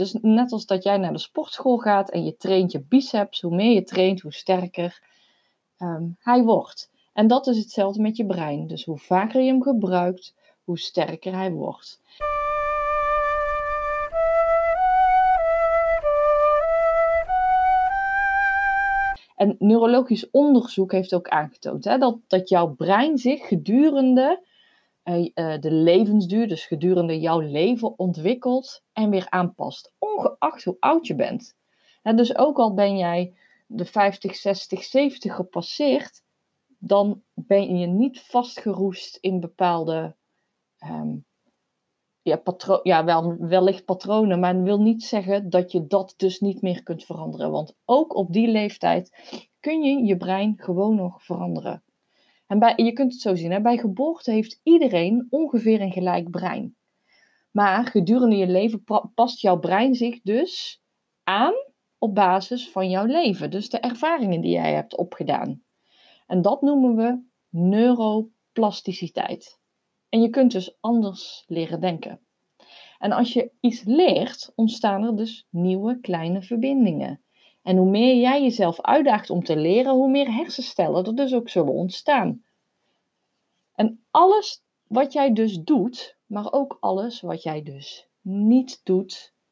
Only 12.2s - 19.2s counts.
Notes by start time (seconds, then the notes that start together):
12.20 D5
14.11 E5
14.74 F#5
15.37 E5
16.02 D5
16.60 E5
17.26 F#5
17.89 G5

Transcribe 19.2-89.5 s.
En neurologisch onderzoek heeft ook aangetoond hè, dat, dat jouw brein zich gedurende uh, de levensduur, dus gedurende jouw leven, ontwikkelt en weer aanpast. Ongeacht hoe oud je bent. En dus ook al ben jij de 50, 60, 70 gepasseerd, dan ben je niet vastgeroest in bepaalde um, ja, ja, wel, wellicht patronen, maar wil niet zeggen dat je dat dus niet meer kunt veranderen. Want ook op die leeftijd kun je je brein gewoon nog veranderen. En bij, je kunt het zo zien, hè? bij geboorte heeft iedereen ongeveer een gelijk brein. Maar gedurende je leven past jouw brein zich dus aan op basis van jouw leven. Dus de ervaringen die jij hebt opgedaan. En dat noemen we neuroplasticiteit. En je kunt dus anders leren denken. En als je iets leert, ontstaan er dus nieuwe kleine verbindingen. En hoe meer jij jezelf uitdaagt om te leren, hoe meer hersenstellen er dus ook zullen ontstaan. En alles wat jij dus doet, maar ook alles wat jij dus niet doet,